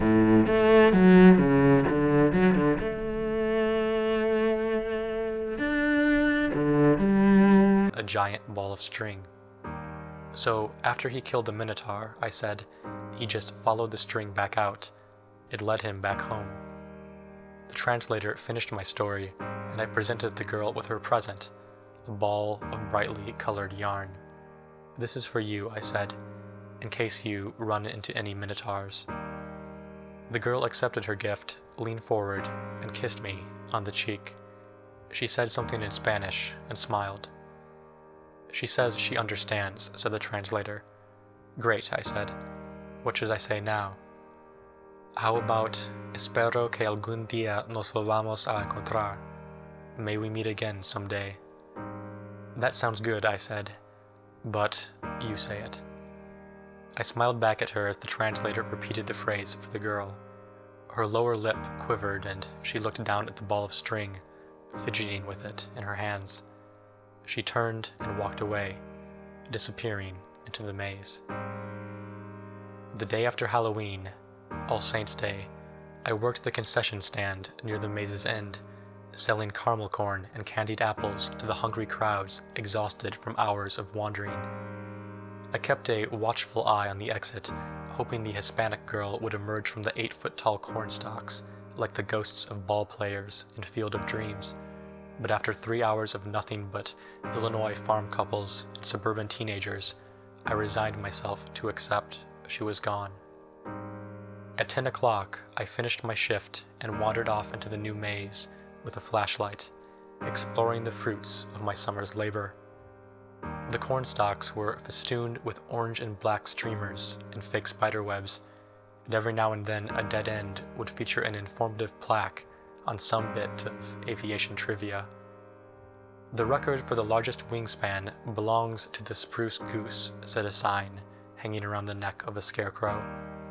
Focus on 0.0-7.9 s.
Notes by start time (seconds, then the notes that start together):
0.00 A2
0.47 A3
0.93 F#3
1.38 C#3
1.89 D3
2.32 F#3
2.54 D3
2.79 A3
5.58 D4
6.54 D3
6.98 G3